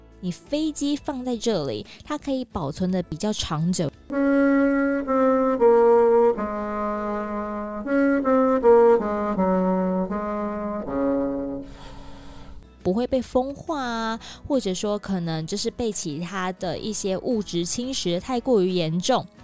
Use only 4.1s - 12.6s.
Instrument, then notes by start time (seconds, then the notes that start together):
bassoon
4.10 C#4
5.06 C4
5.58 A#3
6.36 G#3
7.84 C#4
8.23 C4
8.61 A#3
8.98 G#3
9.36 F#3
10.09 G#3
10.86 C#3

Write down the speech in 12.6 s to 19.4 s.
不会被风化啊，或者说可能就是被其他的一些物质侵蚀得太过于严重，